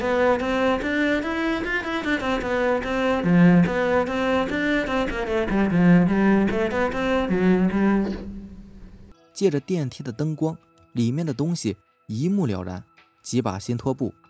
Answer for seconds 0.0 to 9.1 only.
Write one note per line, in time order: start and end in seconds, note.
0.00 0.40 B3
0.40 0.80 C4
0.82 1.22 D4
1.23 1.63 E4
1.64 1.84 F4
1.84 2.04 E4
2.04 2.20 D4
2.20 2.40 C4
2.41 2.82 B3
2.83 3.23 C4
3.23 3.64 F3
3.66 4.07 B3
4.07 4.47 C4
4.49 4.87 D4
4.87 5.07 C4
5.10 5.27 A#3
5.27 5.47 A3
5.50 5.70 G3
5.71 6.07 F3
6.07 6.47 G3
6.51 6.71 A3
6.71 6.91 B3
6.92 7.28 C4
7.28 7.69 F#3
7.71 8.12 G3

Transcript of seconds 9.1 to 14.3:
借着电梯的灯光，里面的东西一目了然：几把新拖布，